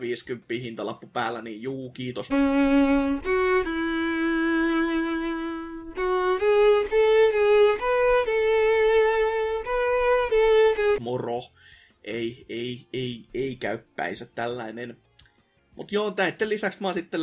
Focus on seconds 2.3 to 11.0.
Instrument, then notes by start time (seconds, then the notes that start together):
violin
2.30 C#4
3.24 F#4
3.64 E4
5.96 F#4
6.40 G#4
6.91 A4
7.33 G#4
7.79 B4
8.25 A4
9.65 B4
10.29 A4
10.76 G#4